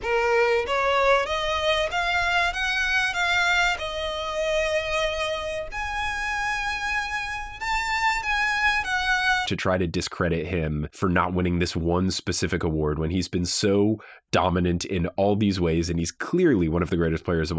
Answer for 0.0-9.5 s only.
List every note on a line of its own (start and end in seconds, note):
0.02 0.65 A#4
0.67 1.26 C#5
1.26 1.89 D#5
1.91 2.53 F5
2.53 3.13 F#5
3.13 3.76 F5
3.78 5.68 D#5
5.71 7.60 G#5
7.60 8.22 A5
8.22 8.83 G#5
8.83 9.47 F#5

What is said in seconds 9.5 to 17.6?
to try to discredit him for not winning this one specific award when he's been so dominant in all these ways and he's clearly one of the greatest players of